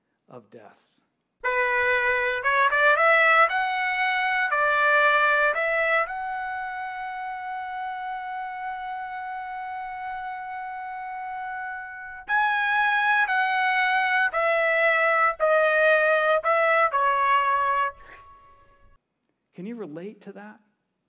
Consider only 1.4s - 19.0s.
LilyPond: \new Staff \with { instrumentName = "trumpet" } { \time 4/4 \tempo 4 = 116 b'2 cis''8 d''8 e''4 | fis''2 d''2 | e''4 fis''2.~ | fis''1~ |
fis''1~ | fis''4 gis''2 fis''4~ | fis''4 e''2 dis''4~ | dis''4 e''4 cis''2 | }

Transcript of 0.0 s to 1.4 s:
of death?